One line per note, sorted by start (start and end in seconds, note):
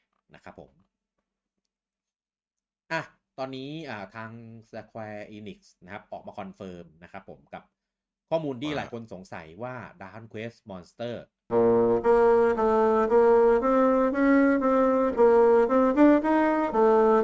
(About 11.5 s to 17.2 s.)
11.50 12.00 A#2
12.03 12.55 A#3
12.56 13.08 A3
13.08 13.60 A#3
13.60 14.12 C4
14.12 14.59 C#4
14.59 15.12 C4
15.16 15.67 A#3
15.67 15.93 C4
15.94 16.21 D4
16.22 16.72 D#4
16.72 17.23 A3